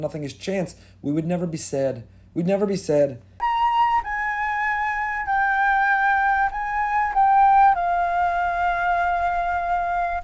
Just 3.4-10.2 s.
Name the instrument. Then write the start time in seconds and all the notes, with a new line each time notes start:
flute
3.40 A#5
4.03 G#5
5.26 G5
6.51 G#5
7.14 G5
7.75 F5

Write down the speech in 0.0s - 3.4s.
nothing is chance, we would never be sad. We'd never be sad.